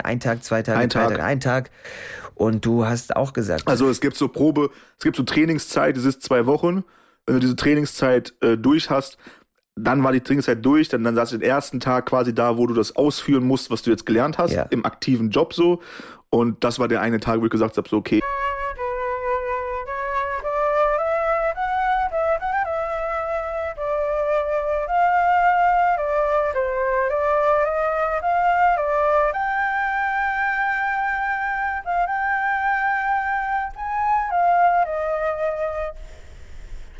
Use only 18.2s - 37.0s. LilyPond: \new Staff \with { instrumentName = "flute" } { \time 4/4 \tempo 4 = 108 cis''4 b'2 cis''4 | d''4 e''4 fis''4 e''8 fis''16 g''16 | e''2 d''2 | f''2 d''4 c''4 |
d''4 dis''4 f''4 d''4 | g''1~ | g''8 f''8 g''2. | gis''4 f''4 dis''2 | }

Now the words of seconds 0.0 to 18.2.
Ein Tag, zwei Tage, ein drei Tag. Tage, ein Tag. Und du hast auch gesagt. Also es gibt so Probe, es gibt so Trainingszeit, es ist zwei Wochen. Wenn du diese Trainingszeit äh, durch hast, dann war die Trainingszeit durch, dann, dann saß ich den ersten Tag quasi da, wo du das ausführen musst, was du jetzt gelernt hast, Ja. im aktiven Job so. Und das war der eine Tag, wo ich gesagt habe, so okay.